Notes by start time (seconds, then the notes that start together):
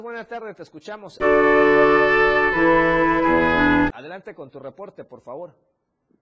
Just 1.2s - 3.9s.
1.20 D3 F#4 A4 D5
2.51 E3 E4 B4
3.22 E2 G#4
3.55 D4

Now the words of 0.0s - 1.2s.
Buenas tardes, te escuchamos.